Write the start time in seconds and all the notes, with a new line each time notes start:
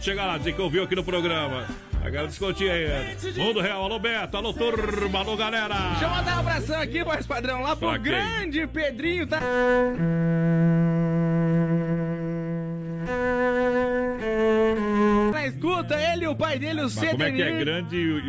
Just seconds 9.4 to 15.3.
9.40 B3
9.97 E3
13.06 B3
14.20 A3
14.76 G#3